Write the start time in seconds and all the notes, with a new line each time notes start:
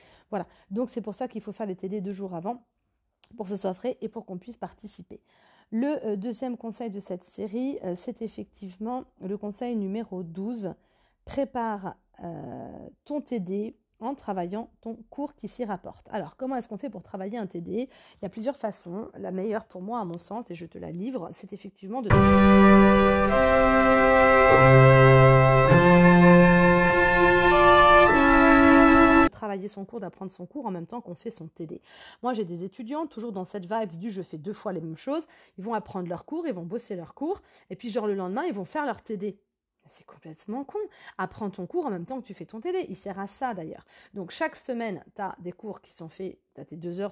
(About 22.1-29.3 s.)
22.10 G3 G4 B4 D5
23.28 C4 C5 E5
24.53 C3
25.67 F3 F4 A5
26.90 F4
27.50 D5
28.07 C#4 E4 E5